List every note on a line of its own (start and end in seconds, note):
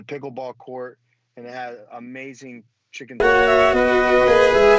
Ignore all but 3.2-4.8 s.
3.20 3.72 A#3
3.20 4.27 F#4
3.20 3.74 C#5
3.20 3.46 F#5
3.46 3.73 E5
3.72 4.25 B3
3.72 4.79 B4
3.72 4.51 D#5
4.27 4.53 A#3
4.27 4.79 G#4
4.52 4.79 G#3
4.52 4.79 E5